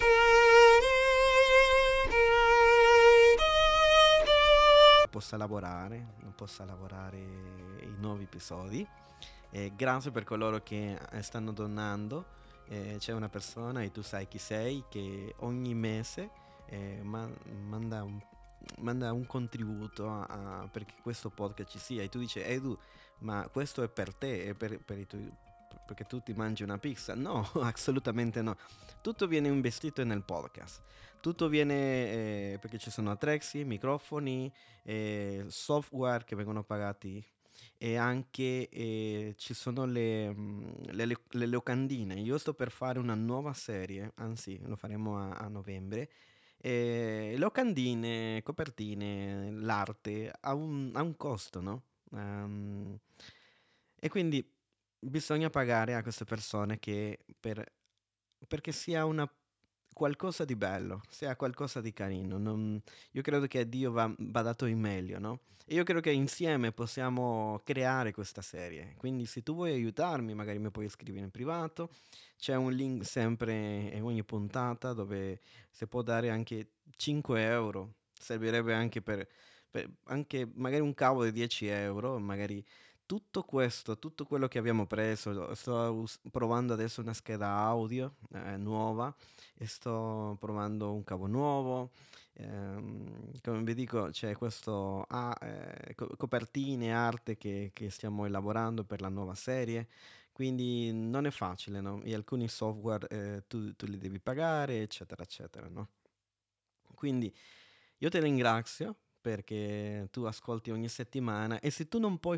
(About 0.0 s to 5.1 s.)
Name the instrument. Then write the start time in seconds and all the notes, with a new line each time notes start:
violin
0.00 A#4
0.80 C5
2.10 A#4
3.38 D#5
4.26 D5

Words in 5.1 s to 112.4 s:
possa lavorare, possa lavorare i nuovi episodi. Eh, grazie per coloro che eh, stanno donando. Eh, c'è una persona, e tu sai chi sei, che ogni mese eh, man- manda un manda un contributo a, a, perché questo podcast ci sia e tu dici Edu ma questo è per te è per, per i tuoi perché tu ti mangi una pizza. No, assolutamente no. Tutto viene investito nel podcast. Tutto viene eh, perché ci sono attrezzi, microfoni, eh, software che vengono pagati e anche eh, ci sono le, mm, le, le, locandine. Io sto per fare una nuova serie, anzi lo faremo a, a novembre. Eh, locandine, copertine, l'arte ha un, ha un costo, no? Um, e quindi bisogna pagare a queste persone che per, perché sia una, qualcosa di bello, sia qualcosa di carino. Non, io credo che Dio va, va, dato il meglio, no? E io credo che insieme possiamo creare questa serie. Quindi se tu vuoi aiutarmi, magari mi puoi scrivere in privato. C'è un link sempre in ogni puntata dove si può dare anche 5 euro. Servirebbe anche per, per anche magari un cavo di 10 euro, magari tutto questo, tutto quello che abbiamo preso, sto us- provando adesso una scheda audio eh, nuova sto provando un cavo nuovo. Ehm, come vi dico, c'è questo ah, eh, co- copertine, arte che, che, stiamo elaborando per la nuova serie. Quindi non è facile, no? E alcuni software eh, tu, tu, li devi pagare, eccetera, eccetera, no? Quindi io ti ringrazio perché tu ascolti ogni settimana e se tu non puoi